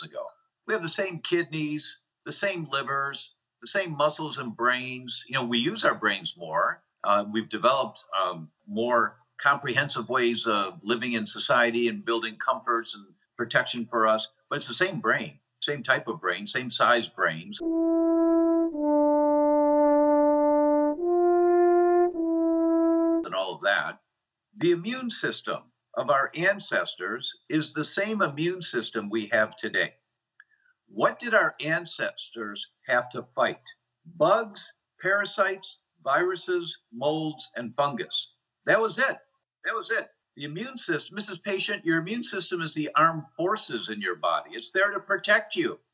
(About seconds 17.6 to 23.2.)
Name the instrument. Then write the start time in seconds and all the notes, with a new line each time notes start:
horn
17.60 E4
18.72 D4
20.97 F4
22.13 E4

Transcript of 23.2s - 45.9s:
and all of that. The immune system of our ancestors is the same immune system we have today. What did our ancestors have to fight? Bugs, parasites, viruses, molds, and fungus. That was it. That was it. The immune system, Mrs. Patient, your immune system is the armed forces in your body. It's there to protect you.